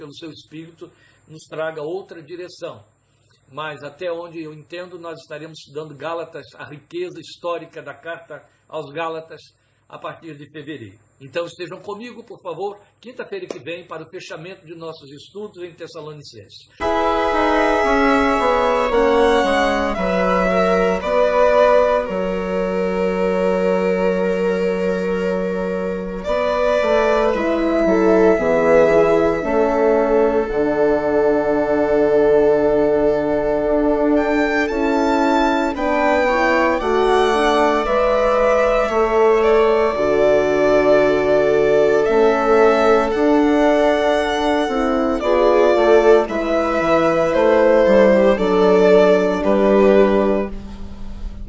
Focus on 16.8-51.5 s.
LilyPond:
<<
  \new Staff \with { instrumentName = "violin" } { \time 4/4 \tempo 4 = 57 e''2 fis''4 e''4 | d''4 cis''2.~ | cis''4 d''4 e''2~ | e''4 fis''2.~ |
fis''8 g''8 a''4 g''4 fis''4 | e''4. d''2~ d''8 | e''4 fis''2 d''4 | e''4 c''4 d''4 b'4 | }
  \new Staff \with { instrumentName = "viola" } { \time 4/4 b'4 cis''2 b'8 ais'8 | b'4 ais'2.~ | ais'4 b'4. a'8 gis'4 | a'1~ |
a'2 b'8 cis''8 d''4~ | d''4 cis''4 a'2~ | a'2. gis'8 a'8 | b'4. a'16 g'16 a'4 g'4 | }
  \new Staff \with { instrumentName = "horn" } { \time 4/4 gis'2 cis'4 fis'4~ | fis'1~ | fis'2 e'4 b8 e'8 | cis'4 d'2.~ |
d'4 e'4 d'8 e'8 fis'8 d'8 | b'4 a'4 fis'2 | cis'4 d'4. e'8 f'4 | e'2 d'2 | }
  \new Staff \with { instrumentName = "bassoon" } { \time 4/4 e'8 dis'8 cis'8 b8 ais8 gis8 fis4 | b4 fis2.~ | fis4 b8 a8 gis8 fis8 e4 | a4 d2. |
d'4 cis'4 b4 a4 | gis4 a4 d2 | a4 d'4. c'8 b8 a8 | gis8 e8 a8 g8 fis4 g4 | }
>>